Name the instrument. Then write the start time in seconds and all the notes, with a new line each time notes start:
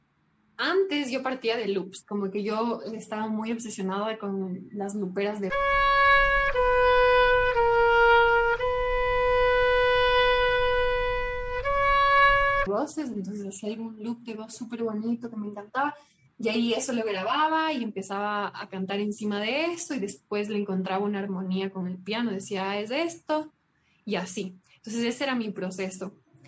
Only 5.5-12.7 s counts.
oboe
5.50 C#5
6.54 B4
7.55 A#4
8.59 B4
11.63 C#5